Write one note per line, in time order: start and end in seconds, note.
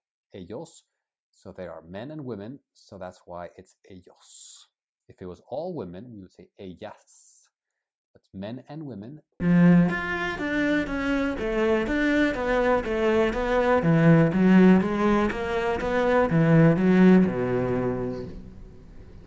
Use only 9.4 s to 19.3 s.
9.40 9.89 F3
9.89 10.38 F4
10.38 10.87 D4
10.87 11.36 C#4
11.39 11.87 A3
11.87 12.34 D4
12.34 12.83 B3
12.84 13.33 A3
13.33 13.82 B3
13.82 14.31 E3
14.33 14.81 F#3
14.81 15.30 G#3
15.31 15.80 A#3
15.80 16.29 B3
16.30 16.76 E3
16.76 17.26 F#3
17.26 18.24 B2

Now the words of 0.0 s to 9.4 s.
Ellos, so there are men and women, so that's why it's ellos. If it was all women, we would say ellas. But men and women,